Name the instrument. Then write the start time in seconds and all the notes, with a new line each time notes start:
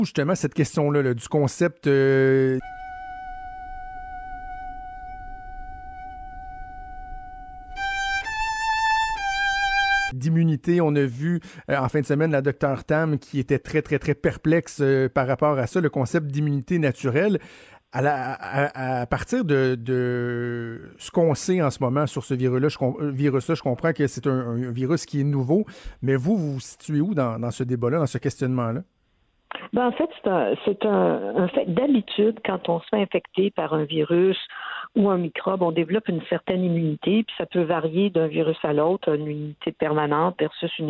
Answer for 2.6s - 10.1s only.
violin
2.60 F#5
7.76 G5
8.24 A5
9.17 G5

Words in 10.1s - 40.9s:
d'immunité. On a vu euh, en fin de semaine la docteure Tam qui était très, très, très perplexe euh, par rapport à ça, le concept d'immunité naturelle. À, partir de, ce qu'on sait en ce moment sur ce virus-là, je, euh, virus-là, je comprends que c'est un, un virus qui est nouveau, mais vous, vous vous situez où dans, dans ce débat-là, dans ce questionnement-là? Ben, en fait, c'est un, c'est un, un fait. D'habitude, quand on se fait infecter par un virus ou un microbe, on développe une certaine immunité, puis ça peut varier d'un virus à l'autre, une immunité permanente versus une